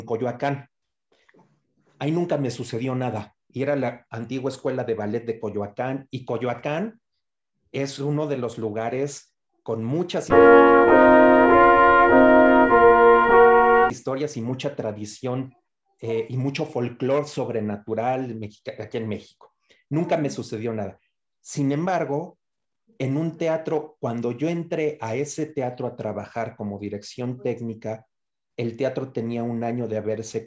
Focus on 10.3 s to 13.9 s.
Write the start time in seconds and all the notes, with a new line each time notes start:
10.30 A#3 C#4 F4 A#4
10.88 C4 D#4
11.50 C#4 F4
12.09 C4 D#4
12.68 A#3 F4 A#4
13.31 F#4